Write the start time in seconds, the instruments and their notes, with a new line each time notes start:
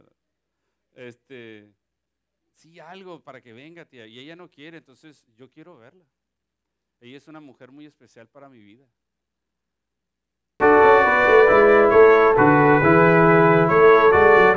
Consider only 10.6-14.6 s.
10.60 tuba D4, trombone F#4, horn A4, trumpet D5
10.83 tuba C#4
11.04 tuba B3, horn B4
11.28 tuba A3
11.47 tuba G#3, trombone E4
11.89 tuba A3, horn A4, trumpet C#5
12.36 tuba D3, trombone F#4, trumpet B4
12.80 tuba E3, trombone E4, horn G#4
13.68 tuba A3, horn A4, trumpet C#5
14.11 tuba G#3, trombone F#4, trumpet D5
14.36 tuba F#3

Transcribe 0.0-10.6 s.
no este, sí, algo para que venga, tía. Y ella no quiere, entonces yo quiero verla. Ella es una mujer muy especial para mi vida.